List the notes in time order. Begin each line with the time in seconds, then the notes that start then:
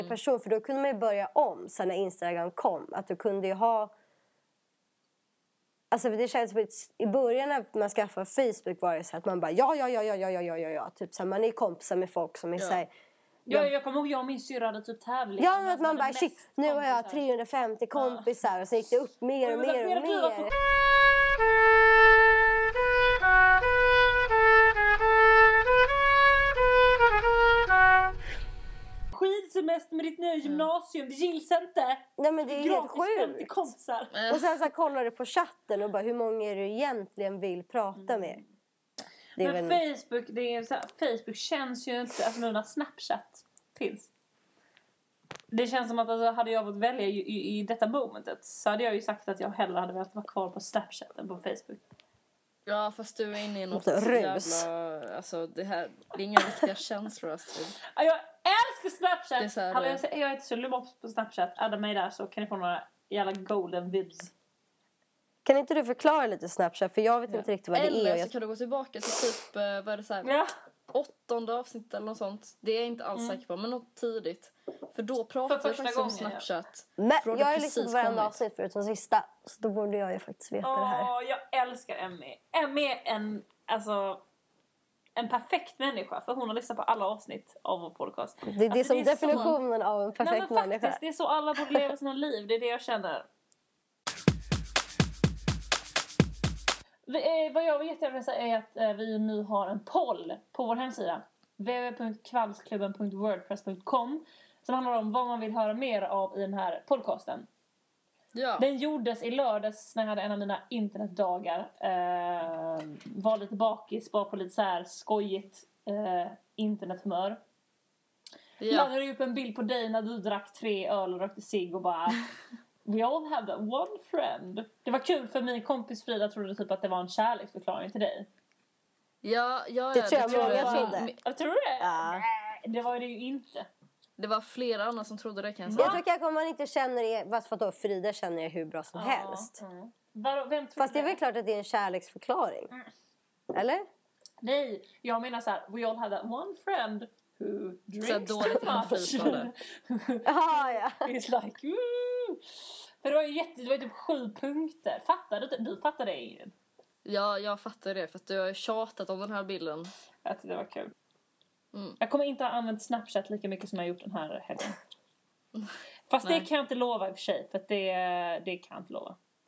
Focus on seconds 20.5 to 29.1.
20.50 C#5
21.38 A4
22.74 B4
23.20 F#4
23.61 B4
24.29 A4
24.74 G#4
24.99 A4
25.65 B4
25.87 C#5
26.55 B4
26.99 A#4
27.10 G#4
27.22 A#4
27.67 F#4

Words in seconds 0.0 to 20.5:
mer person. För då kunde man ju börja om sen när Instagram kom. Att du kunde ju ha... Alltså det känns som i början när man skaffade Facebook var det så att man bara ja, ja, ja, ja, ja, ja, ja, ja, ja. Typ så här, man är kompisar med folk som är Ja. så här, Jag, jag kommer ihåg jag och min syrra hade typ tävling. Ja, om men att man bara shit, nu har jag kompisar. 350 kompisar och så gick det upp mer och mer och Du var på mer.